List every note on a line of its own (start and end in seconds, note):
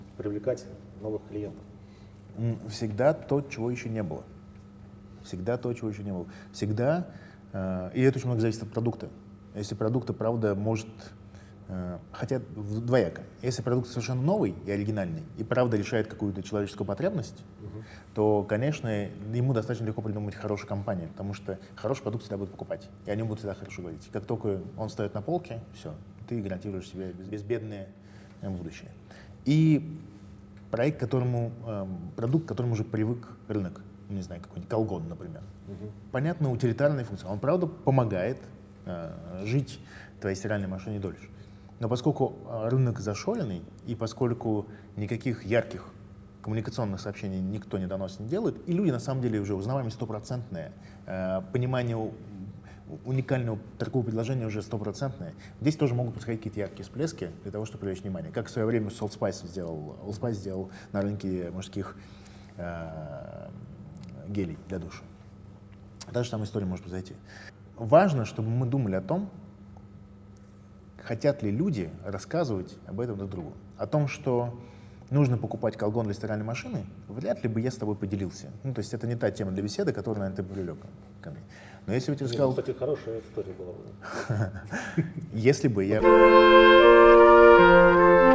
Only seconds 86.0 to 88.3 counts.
86.00 86.79 A3
86.00 88.18 F4
86.00 87.18 C5
86.00 86.79 C5
86.79 87.57 A#3
86.79 87.58 D5
87.18 87.97 A#4
87.57 88.35 F3
87.57 88.35 C5
87.97 88.35 A4
88.18 88.35 C4